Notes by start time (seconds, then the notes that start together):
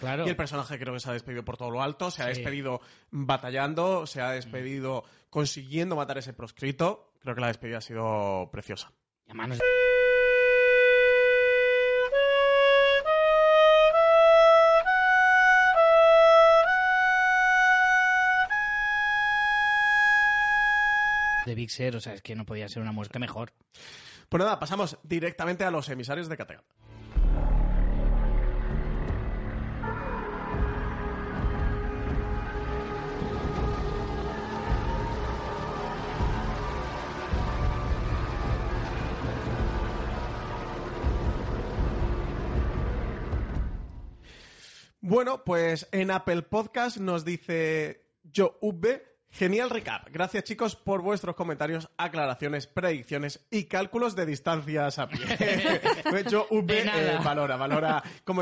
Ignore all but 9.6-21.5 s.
9.60 B4
12.11 C#5
13.04 D#5
13.92 E5
14.84 F#5
15.74 E5
16.64 F#5
18.49 G#5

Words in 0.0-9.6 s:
claro. Y el personaje creo que se ha despedido por todo lo alto, se ha despedido batallando, se ha despedido consiguiendo matar ese proscrito. Creo que la despedida ha sido preciosa. A manos